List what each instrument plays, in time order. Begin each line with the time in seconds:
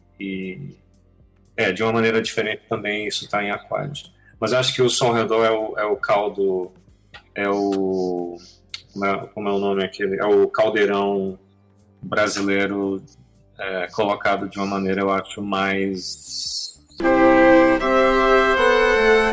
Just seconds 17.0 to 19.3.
17.00 bassoon C3, viola E4, oboe G4, violin C5
17.79 bassoon C4, viola G4, oboe C5, violin E5
18.56 bassoon B3, viola A4, violin F#5
18.95 bassoon A3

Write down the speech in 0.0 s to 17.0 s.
e, é de uma maneira diferente também isso está em Aquários mas acho que o som redor é o, é o caldo é o como é, como é o nome aquele? É o caldeirão brasileiro é, colocado de uma maneira eu acho mais